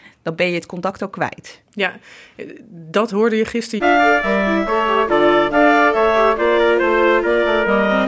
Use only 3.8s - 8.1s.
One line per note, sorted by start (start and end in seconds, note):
3.80 4.21 D4
3.80 4.01 F4
3.80 3.98 E5
3.80 4.21 F5
3.98 4.22 A4
3.98 4.63 D5
4.21 4.65 G3
4.21 4.44 A#4
4.21 5.07 E5
4.46 4.67 E4
4.65 5.07 A3
4.65 4.86 A4
4.65 5.09 C#5
4.86 5.07 G4
5.07 5.50 D3
5.07 5.50 F4
5.07 5.52 A4
5.07 5.51 D5
5.50 5.93 D4
5.50 6.15 A4
5.50 5.94 D5
5.50 5.93 F5
5.93 6.37 A3
5.93 6.37 C#5
5.93 6.35 E5
6.15 6.36 G4
6.36 6.80 A#3
6.36 7.65 F4
6.36 6.59 C5
6.36 6.77 D5
6.59 6.79 A#4
6.77 7.23 A3
6.77 7.20 C5
6.77 7.22 C5
7.22 7.44 A#3
7.22 8.08 A#4
7.22 7.66 D5
7.45 7.65 A3
7.65 8.08 G3
7.65 7.87 A#3
7.65 8.08 D#5
7.89 8.08 C4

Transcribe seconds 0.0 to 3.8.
dan ben je het contact ook kwijt. Ja, dat hoorde je gisteren.